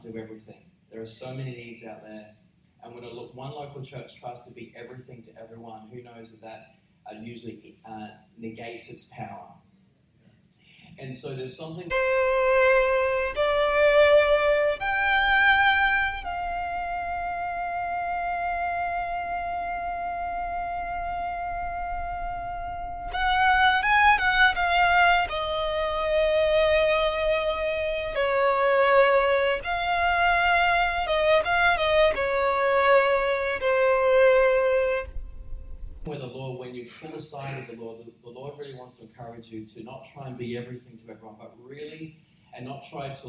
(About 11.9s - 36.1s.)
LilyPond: \new Staff \with { instrumentName = "violin" } { \time 4/4 \tempo 4 = 83 c''2 d''2 | g''2 f''2~ | f''1~ | f''2.~ f''8 fis''8~ |
fis''8 gis''8 fis''8 f''4 dis''4.~ | dis''2~ dis''8 cis''4.~ | cis''8 f''2 dis''8 f''8 dis''8 | cis''2 c''2 | }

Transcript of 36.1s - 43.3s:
where the Lord, when you pull aside of the Lord, the, the Lord really wants to encourage you to not try and be everything to everyone, but really, and not try to